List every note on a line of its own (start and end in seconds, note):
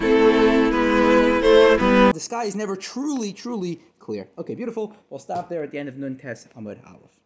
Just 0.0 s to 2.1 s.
0.00 0.70 A3
0.00 0.72 C4
0.00 2.11 E4
0.00 0.71 A4
0.70 1.42 G#3
0.70 1.42 B3
0.70 1.42 B4
1.42 1.77 A3
1.42 1.78 A3
1.42 1.77 C5
1.78 2.11 G3
1.78 2.11 B3
1.78 2.11 B4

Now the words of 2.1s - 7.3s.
the sky is never truly, truly clear. Okay, beautiful. We'll stop there at the end of Nun Tes Amud Aleph.